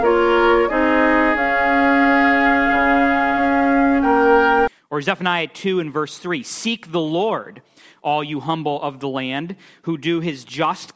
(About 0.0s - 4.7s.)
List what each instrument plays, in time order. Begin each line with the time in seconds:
0.00 bassoon A#3, clarinet F4, oboe A#4, flute C#5
0.68 bassoon C4, clarinet D#4, oboe G#4, flute D#5
1.34 bassoon C#4, clarinet C#4, flute F5
2.71 bassoon C#3
3.35 bassoon C#4
4.01 bassoon A#3, oboe A#4, flute G5